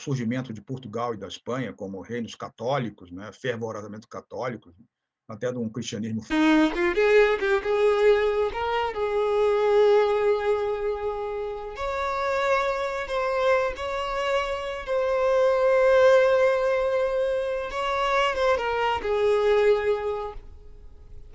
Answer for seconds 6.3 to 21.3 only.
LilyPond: \new Staff \with { instrumentName = "violin" } { \time 4/4 \tempo 4 = 137 dis'4 f'8 gis'4 g'8 gis'4~ | gis'4 ais'4 gis'2~ | gis'1~ | gis'8 cis''2. c''8~ |
c''4 cis''2~ cis''8 c''8~ | c''1~ | c''2 cis''4. c''8 | ais'4 gis'2. | }